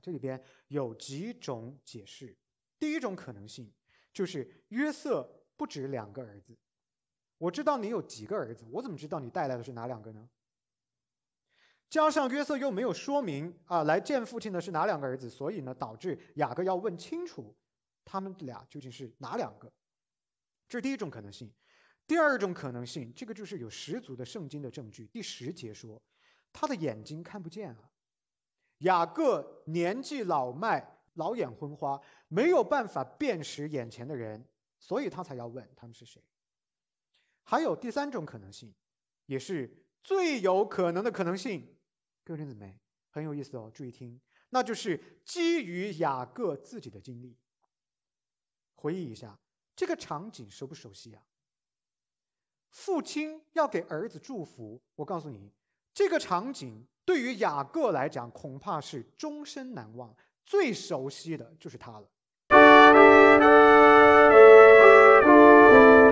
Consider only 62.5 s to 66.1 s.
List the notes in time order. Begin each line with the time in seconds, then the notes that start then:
62.50 D4 F#4 A4 D5
62.93 G4 E5
63.39 A4 D5 F#5
64.30 A3 C#5 E5
64.80 G4
65.20 D4 F4 A4 D5
65.69 C4 E4